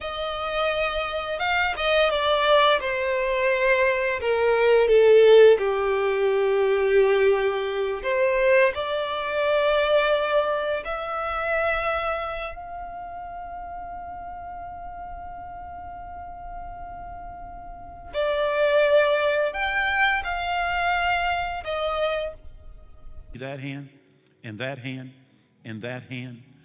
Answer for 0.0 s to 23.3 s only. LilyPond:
\new Staff \with { instrumentName = "violin" } { \time 4/4 \tempo 4 = 86 dis''2 f''8 dis''8 d''4 | c''2 ais'4 a'4 | g'2.~ g'8 c''8~ | c''8 d''2. e''8~ |
e''2 f''2~ | f''1~ | f''2 d''2 | g''4 f''2 dis''4 | }